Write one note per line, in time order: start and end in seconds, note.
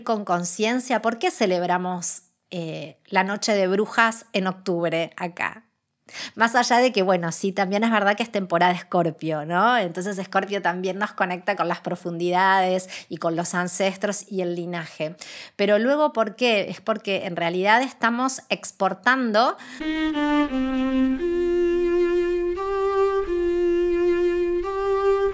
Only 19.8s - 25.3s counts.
19.80 20.13 D#4
20.13 20.48 D4
20.48 21.17 C4
21.19 22.56 F4
22.56 23.25 G4
23.27 24.63 F4
24.63 25.32 G4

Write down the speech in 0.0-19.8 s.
con conciencia. ¿Por qué celebramos eh, la noche de brujas en octubre acá? Más allá de que, bueno, sí, también es verdad que es temporada Escorpio, ¿no? Entonces Escorpio también nos conecta con las profundidades y con los ancestros y el linaje. Pero luego, ¿por qué? Es porque en realidad estamos exportando